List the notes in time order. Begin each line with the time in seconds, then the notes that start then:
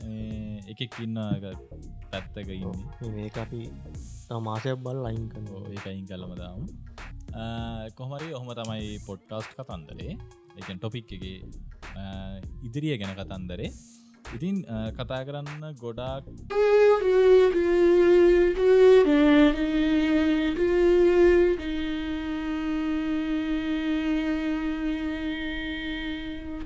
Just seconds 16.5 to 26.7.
16.50 G#4
17.00 F#4
17.52 F4
18.56 F#4
19.04 D4
19.53 D#4
20.55 F4
21.58 D#4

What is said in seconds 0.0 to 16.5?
එකෙක් ඉන්න පැත්තක ඉන්න. මේ අපි මාසයක් බල් ලයින් කන ඒකයින් කලම දාම්. කොහමරි ඔහොම තමයි පොඩ්කාස්ට් කතන්දරේ. එකන් ටොපික් එක ඉදිරිය ගැන කතන්දරේ. ඉතින් කතා කරන්න ගොඩාක්